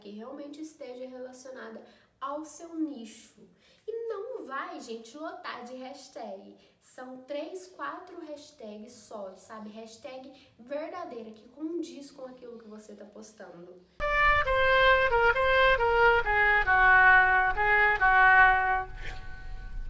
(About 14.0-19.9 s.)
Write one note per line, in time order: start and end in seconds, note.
14.00 14.44 D5
14.45 15.10 C5
15.10 15.32 A#4
15.34 15.78 C5
15.78 16.22 A#4
16.24 16.65 G#4
16.65 17.53 F#4
17.55 17.99 G#4
17.99 18.87 F#4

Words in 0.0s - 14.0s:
Que realmente esteja relacionada ao seu nicho. E não vai, gente, lotar de hashtag. São três, quatro hashtags só, sabe? Hashtag verdadeira, que condiz com aquilo que você tá postando.